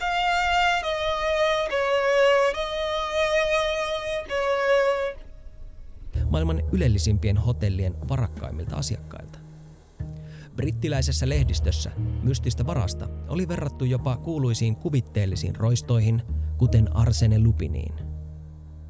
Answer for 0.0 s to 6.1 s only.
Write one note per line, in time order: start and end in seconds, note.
0.00 0.83 F5
0.83 1.68 D#5
1.70 2.54 C#5
2.54 4.25 D#5
4.29 5.14 C#5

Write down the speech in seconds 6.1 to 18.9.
maailman ylellisimpien hotellien varakkaimmilta asiakkailta. Brittiläisessä lehdistössä mystistä varasta oli verrattu jopa kuuluisiin kuvitteellisiin roistoihin, kuten Arsene Lupiniin.